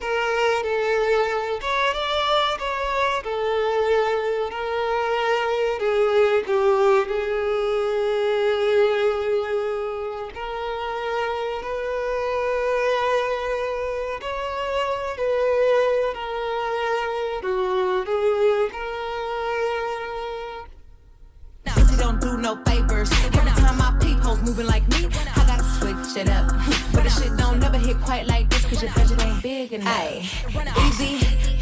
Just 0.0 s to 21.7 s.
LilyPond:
\new Staff \with { instrumentName = "violin" } { \time 4/4 \tempo 4 = 93 ais'4 a'4. cis''8 d''4 | cis''4 a'2 ais'4~ | ais'4 gis'4 g'4 gis'4~ | gis'1 |
ais'2 b'2~ | b'2 cis''4. b'8~ | b'4 ais'2 fis'4 | gis'4 ais'2. | }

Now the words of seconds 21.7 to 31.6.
pussy don't do no favors. Every time my peep hoes moving like me, I gotta switch it up. But the shit don't never hit quite like this, cause your budget ain't big enough. Ayy, easy